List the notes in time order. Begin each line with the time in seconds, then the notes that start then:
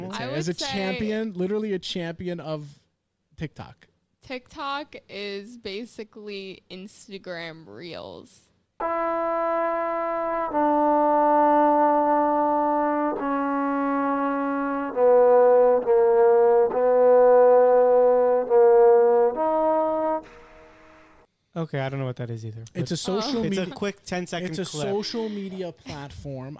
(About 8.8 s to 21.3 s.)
8.80 E4
10.51 D4
13.19 C#4
14.93 B3
15.82 A#3
16.72 B3
18.46 A#3
19.34 D#4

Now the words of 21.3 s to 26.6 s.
Okay, I don't know what that is either. It's a social it's media. a quick 10 second it's a clip. social media platform.